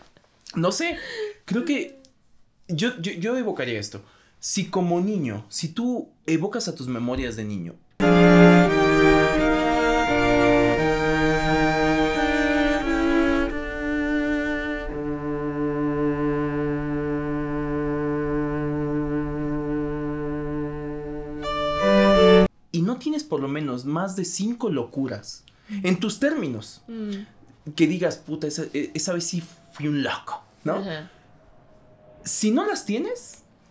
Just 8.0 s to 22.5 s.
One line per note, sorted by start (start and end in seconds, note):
8.00 8.67 F3
8.00 8.68 D4
8.00 8.65 G#4
8.00 8.69 F5
8.65 9.36 D#3
8.65 10.06 D#4
8.65 9.34 G4
8.65 9.38 G5
9.38 10.07 A#3
9.38 12.81 A#4
9.38 10.77 F5
10.08 10.76 A#2
10.08 10.77 D4
10.76 12.14 D#3
10.76 12.84 D#4
10.76 13.51 G5
12.14 12.80 D4
12.80 13.49 C#4
12.80 13.50 E4
12.80 21.78 A4
13.50 14.88 D4
13.50 22.46 D4
13.50 21.43 F#5
14.92 21.82 D3
21.43 22.46 D5
21.80 22.14 G3
21.80 22.14 B4
22.14 22.46 F#3
22.14 22.46 A4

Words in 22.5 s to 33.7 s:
y no tienes por lo menos más de cinco locuras en tus términos. Mm. Que digas, puta, e, esa, vez sí fui un loco, ¿no? Si no las tienes,